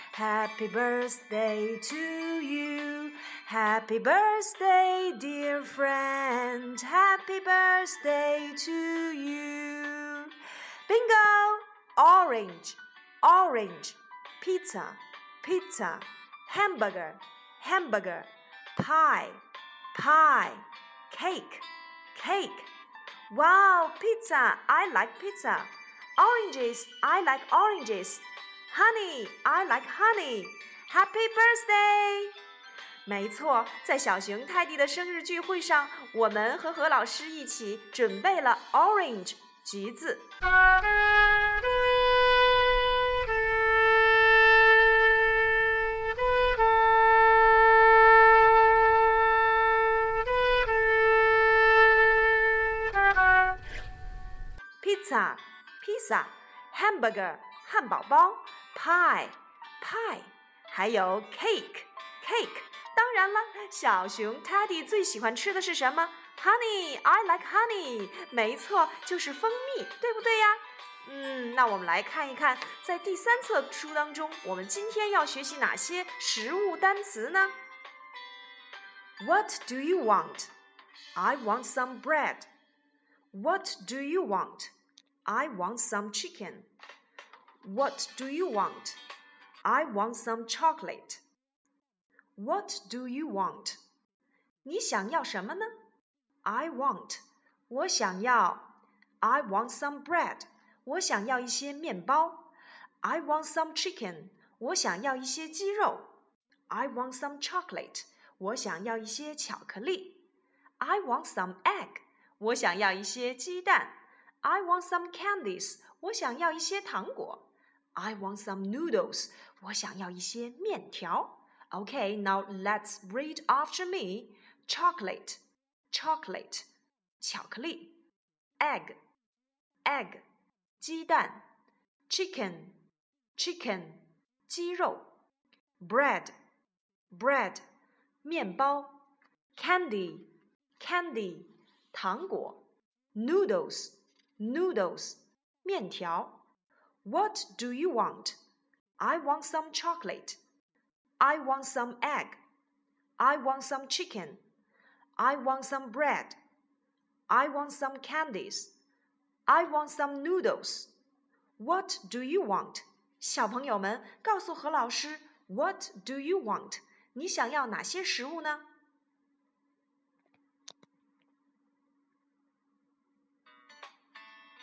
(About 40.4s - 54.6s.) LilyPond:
\new Staff \with { instrumentName = "oboe" } { \time 4/4 \tempo 4 = 146 fis'4 gis'2 b'4~ | b'2. a'4~ | a'1~ | a'2 b'4 a'4~ |
a'1~ | a'1 | b'4 a'2.~ | a'2~ a'8 g'8 fis'4 | }